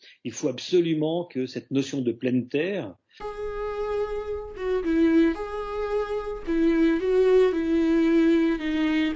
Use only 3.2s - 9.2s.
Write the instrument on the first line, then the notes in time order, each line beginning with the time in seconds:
viola
3.20 G#4
4.56 F#4
4.83 E4
5.34 G#4
6.46 E4
7.00 F#4
7.52 E4
8.59 D#4